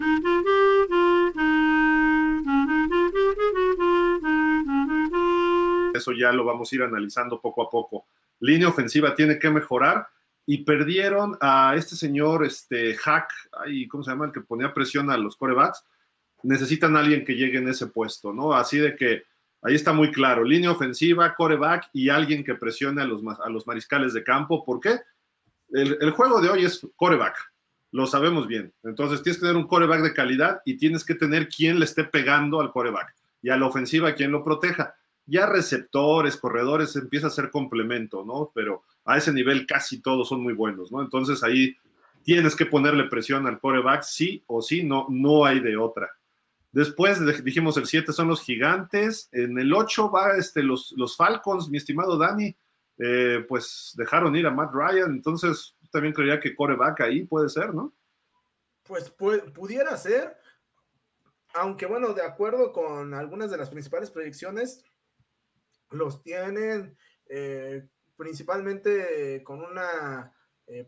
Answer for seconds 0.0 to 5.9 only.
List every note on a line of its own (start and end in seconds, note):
0.00 0.21 D#4
0.22 0.43 F4
0.43 0.87 G4
0.87 1.32 F4
1.34 2.44 D#4
2.44 2.65 C#4
2.65 2.87 D#4
2.88 3.10 F4
3.12 3.34 G4
3.35 3.52 G#4
3.52 3.74 F#4
3.76 4.20 F4
4.20 4.63 D#4
4.63 4.85 C#4
4.85 5.07 D#4
5.10 5.94 F4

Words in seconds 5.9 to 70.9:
eso ya lo vamos a ir analizando poco a poco. Línea ofensiva tiene que mejorar y perdieron a este señor, este Hack, ¿cómo se llama? El que ponía presión a los corebacks. Necesitan a alguien que llegue en ese puesto, ¿no? Así de que ahí está muy claro, línea ofensiva, coreback y alguien que presione a los, a los mariscales de campo. ¿Por qué? El, el juego de hoy es coreback, lo sabemos bien. Entonces tienes que tener un coreback de calidad y tienes que tener quien le esté pegando al coreback y a la ofensiva quien lo proteja. Ya receptores, corredores, empieza a ser complemento, ¿no? Pero a ese nivel casi todos son muy buenos, ¿no? Entonces ahí tienes que ponerle presión al coreback, sí o sí, no, no hay de otra. Después dijimos el 7 son los gigantes, en el 8 va este, los, los Falcons, mi estimado Dani, eh, pues dejaron ir a Matt Ryan, entonces también creía que coreback ahí puede ser, ¿no? Pues pudiera ser, aunque bueno, de acuerdo con algunas de las principales proyecciones, los tienen eh, principalmente con una eh,